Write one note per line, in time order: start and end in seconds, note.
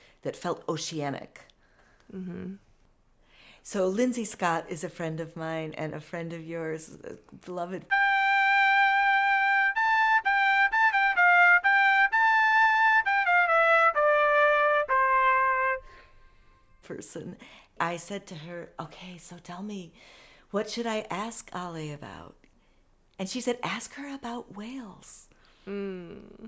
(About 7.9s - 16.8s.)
7.90 9.75 G5
9.75 10.21 A5
10.24 10.71 G5
10.71 10.92 A5
10.92 11.15 G5
11.16 11.62 F5
11.63 12.09 G5
12.11 13.04 A5
13.05 13.25 G5
13.25 13.47 F5
13.47 13.94 E5
13.94 14.87 D5
14.88 15.81 C5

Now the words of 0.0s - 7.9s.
that felt oceanic. Mm-hmm. So Lindsay Scott is a friend of mine and a friend of yours, a beloved